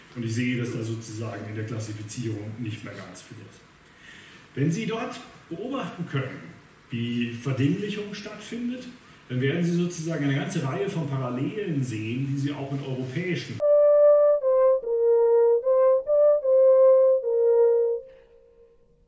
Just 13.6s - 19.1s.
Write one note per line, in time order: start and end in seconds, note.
13.60 14.41 D5
14.41 14.82 C5
14.83 15.63 A#4
15.63 16.03 C5
16.06 16.42 D5
16.42 17.23 C5
17.23 18.04 A#4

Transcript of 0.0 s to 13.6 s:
Und ich sehe, dass da sozusagen in der Klassifizierung nicht mehr ganz viel ist. Wenn Sie dort beobachten können, wie Verdinglichung stattfindet, dann werden Sie sozusagen eine ganze Reihe von Parallelen sehen, die Sie auch in europäischen